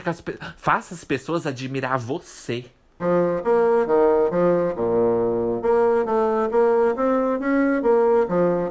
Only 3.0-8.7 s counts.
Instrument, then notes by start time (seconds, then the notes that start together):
bassoon
3.00 F3
3.44 A#3
3.86 D#3
4.30 F3
4.76 A#2
5.62 A#3
6.05 A3
6.51 A#3
6.95 C4
7.39 C#4
7.82 A#3
8.28 F3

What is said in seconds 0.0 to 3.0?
que as, faça as pessoas admirar você.